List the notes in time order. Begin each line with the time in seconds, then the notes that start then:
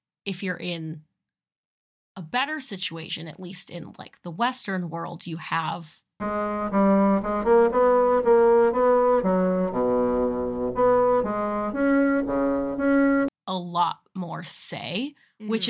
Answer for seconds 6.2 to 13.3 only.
6.20 G#3
6.71 G3
7.22 G#3
7.44 A#3
7.71 B3
8.24 A#3
8.72 B3
9.22 F#3
9.71 B2
10.74 B3
11.23 G#3
11.72 C#4
12.26 C#3
12.77 C#4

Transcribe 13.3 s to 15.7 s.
a lot more say which Mhm.